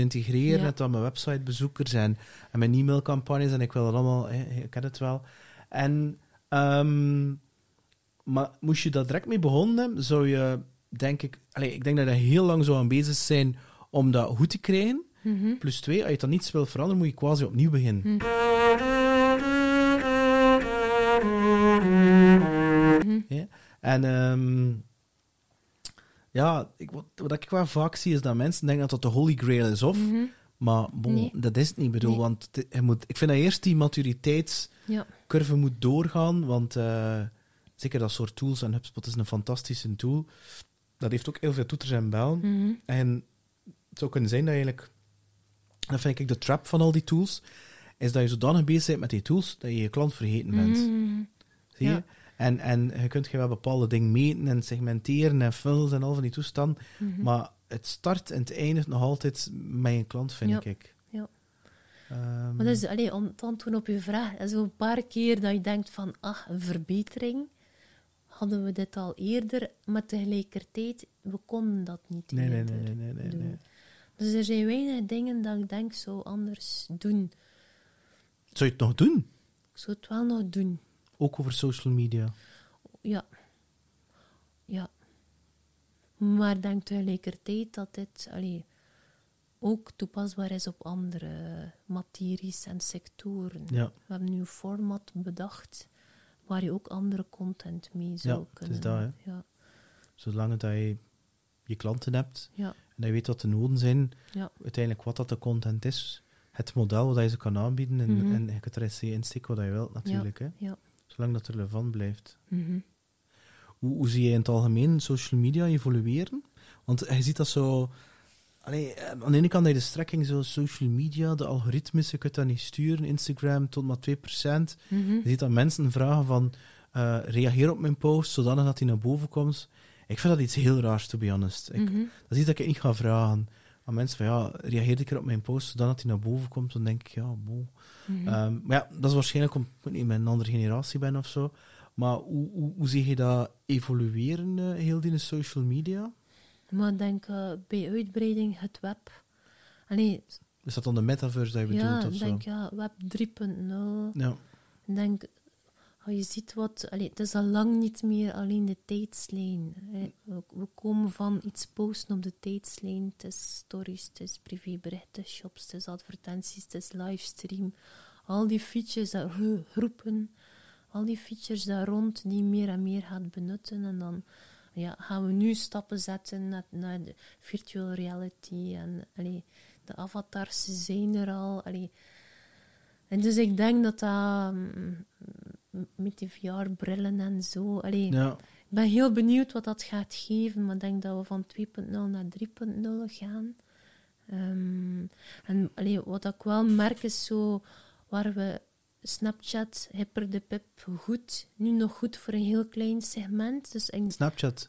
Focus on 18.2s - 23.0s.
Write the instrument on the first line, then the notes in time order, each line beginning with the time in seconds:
cello
18.21 A#3
18.79 C4
19.39 C#4
20.01 C4
20.62 A#3
21.21 G#3
21.81 F#3
22.40 D#3